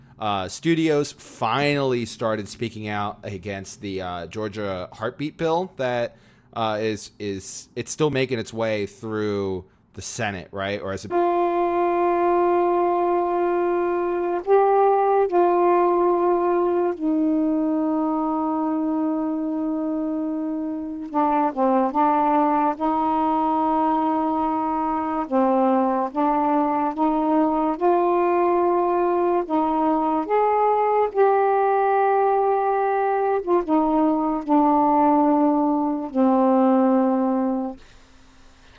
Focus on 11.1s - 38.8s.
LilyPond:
\new Staff \with { instrumentName = "saxophone" } { \time 4/4 \tempo 4 = 72 f'1 | g'4 f'2 dis'4~ | dis'1 | d'8 c'8 d'4 dis'2~ |
dis'4 c'4 d'4 dis'4 | f'2 dis'4 gis'4 | g'2~ g'8. f'16 dis'4 | d'2 c'2 | }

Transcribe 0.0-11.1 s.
uh, studios finally started speaking out against the uh, georgia heartbeat bill that uh, is is it's still making its way through the senate right or has it